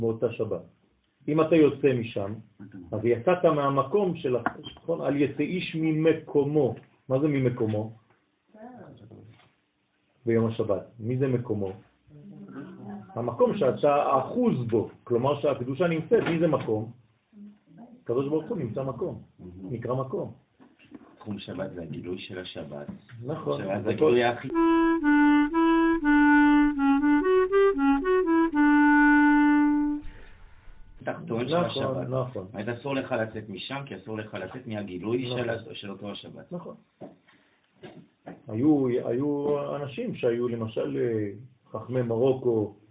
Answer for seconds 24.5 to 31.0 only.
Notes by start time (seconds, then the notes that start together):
24.50 E4
24.99 D4
25.50 E4
26.01 D4
26.74 C#4
26.99 D4
27.21 F#4
27.49 G4
27.73 C#4
28.01 F#4
28.23 E4
28.52 D4